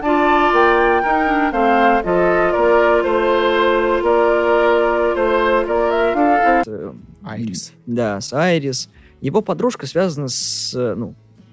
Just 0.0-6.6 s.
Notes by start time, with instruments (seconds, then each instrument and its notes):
0.00 bassoon D4, clarinet F4, oboe D5, flute A5
0.52 bassoon A#3, flute G5
1.02 clarinet D#4, bassoon D#4, oboe A#4
1.26 clarinet D4
1.51 bassoon A3, clarinet C4, oboe C5, flute F5
2.03 bassoon F3, clarinet F4, oboe A4, flute D#5
2.52 bassoon A#3, oboe A#4, flute D5
3.02 bassoon A3, flute C5, oboe C5
4.02 bassoon A#3, oboe A#4, flute D5
5.15 bassoon A3, oboe C5, flute C5
5.67 bassoon A#3, oboe A#4, flute D5
5.90 flute E5
6.13 bassoon D4, oboe A4, flute F5
6.41 bassoon C4, clarinet E4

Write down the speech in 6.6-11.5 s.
Э, Айрис. Да, с Айрис. Его подружка связана с, ну,